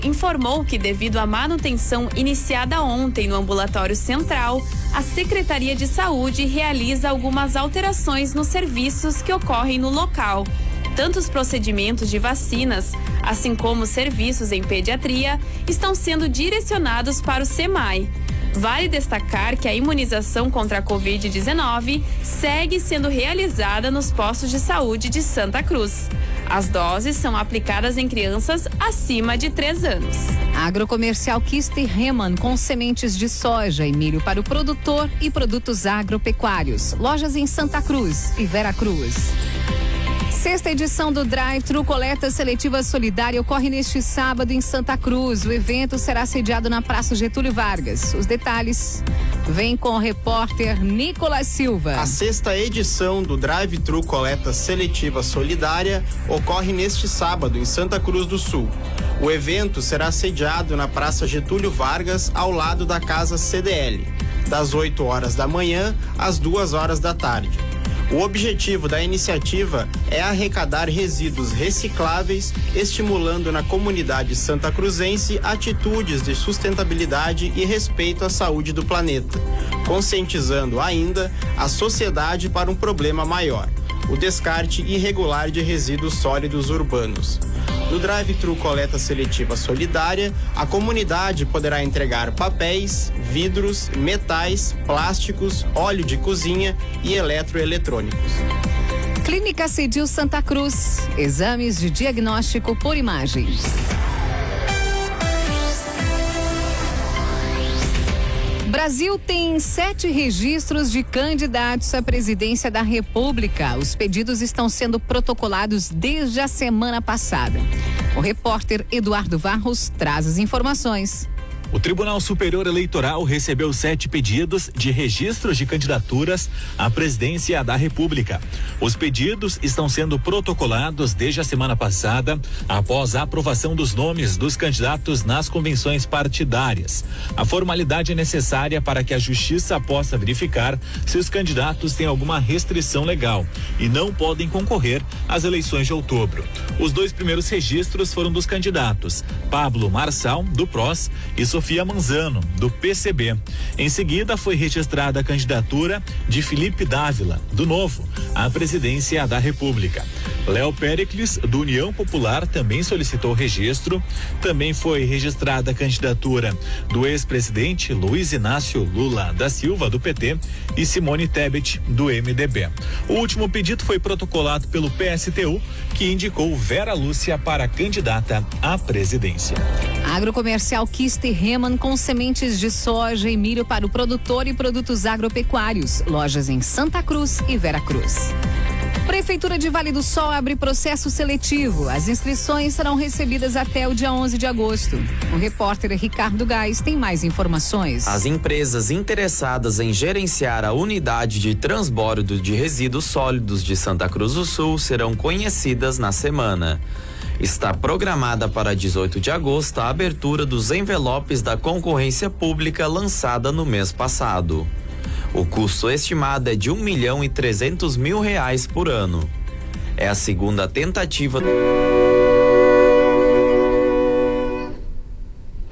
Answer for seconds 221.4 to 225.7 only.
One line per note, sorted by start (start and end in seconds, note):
221.40 224.70 B2
221.40 224.72 D4
221.40 224.67 F#4
221.40 224.70 B4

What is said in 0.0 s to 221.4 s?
informou que, devido à manutenção iniciada ontem no Ambulatório Central, a Secretaria de Saúde realiza algumas alterações nos serviços que ocorrem no local. Tanto os procedimentos de vacinas, assim como os serviços em pediatria, estão sendo direcionados para o SEMAI. Vale destacar que a imunização contra a Covid-19 segue sendo realizada nos postos de saúde de Santa Cruz. As doses são aplicadas em crianças acima de 3 anos. Agrocomercial Kister Reman com sementes de soja e milho para o produtor e produtos agropecuários. Lojas em Santa Cruz e Vera Cruz. Sexta edição do Drive Tru Coleta Seletiva Solidária ocorre neste sábado em Santa Cruz. O evento será sediado na Praça Getúlio Vargas. Os detalhes vêm com o repórter Nicolas Silva. A sexta edição do Drive Tru Coleta Seletiva Solidária ocorre neste sábado em Santa Cruz do Sul. O evento será sediado na Praça Getúlio Vargas, ao lado da Casa CDL, das 8 horas da manhã às 2 horas da tarde. O objetivo da iniciativa é arrecadar resíduos recicláveis, estimulando na comunidade santa cruzense atitudes de sustentabilidade e respeito à saúde do planeta, conscientizando ainda a sociedade para um problema maior o descarte irregular de resíduos sólidos urbanos. No drive-thru coleta seletiva solidária, a comunidade poderá entregar papéis, vidros, metais, plásticos, óleo de cozinha e eletroeletrônicos. Clínica Cedil Santa Cruz. Exames de diagnóstico por imagens. Brasil tem sete registros de candidatos à presidência da República. Os pedidos estão sendo protocolados desde a semana passada. O repórter Eduardo Varros traz as informações. O Tribunal Superior Eleitoral recebeu sete pedidos de registros de candidaturas à presidência da República. Os pedidos estão sendo protocolados desde a semana passada, após a aprovação dos nomes dos candidatos nas convenções partidárias. A formalidade é necessária para que a Justiça possa verificar se os candidatos têm alguma restrição legal e não podem concorrer às eleições de outubro. Os dois primeiros registros foram dos candidatos Pablo Marçal, do PROS, e Sofia Sofia Manzano, do PCB. Em seguida, foi registrada a candidatura de Felipe Dávila, do Novo, à presidência da República. Léo Pericles, do União Popular, também solicitou registro. Também foi registrada a candidatura do ex-presidente Luiz Inácio Lula da Silva, do PT, e Simone Tebet, do MDB. O último pedido foi protocolado pelo PSTU, que indicou Vera Lúcia para candidata à presidência. Agrocomercial Kiste Reman com sementes de soja e milho para o produtor e produtos agropecuários. Lojas em Santa Cruz e Vera Cruz. Prefeitura de Vale do Sol abre processo seletivo. As inscrições serão recebidas até o dia 11 de agosto. O repórter Ricardo Gás tem mais informações. As empresas interessadas em gerenciar a unidade de transbordo de resíduos sólidos de Santa Cruz do Sul serão conhecidas na semana. Está programada para 18 de agosto a abertura dos envelopes da concorrência pública lançada no mês passado. O custo estimado é de um milhão e trezentos mil reais por ano. É a segunda tentativa